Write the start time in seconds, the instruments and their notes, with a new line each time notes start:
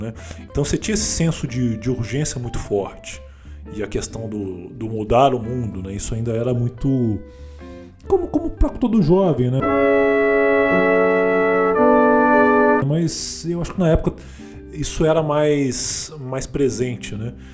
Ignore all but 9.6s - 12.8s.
9.60 tuba C#4, trombone C#4, horn G#4, trumpet E5
10.70 tuba F#3, horn A4
11.74 tuba B3, trombone D4, trumpet D5
12.30 horn G#4